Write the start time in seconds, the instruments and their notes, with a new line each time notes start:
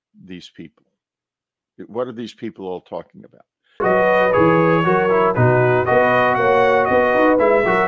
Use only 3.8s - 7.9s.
3.80 tuba F#3, trombone F#4, horn B4, trumpet D#5
4.32 tuba E3, trombone G#4, trumpet C#5
4.83 tuba F#3, trombone F#4, horn A#4
5.09 trombone E4
5.34 tuba B2, trombone D#4, horn F#4, trumpet B4
5.85 tuba B3, trombone F#4, horn B4, trumpet D#5
6.34 tuba A#3, horn C#5, trumpet F#5
6.84 tuba B3, horn B4, trumpet D#5
7.14 tuba D#4
7.38 tuba G#3, trombone E4, trumpet E5
7.65 tuba F#3, trombone F#4, horn A#4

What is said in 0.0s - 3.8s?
these people. What are these people all talking about?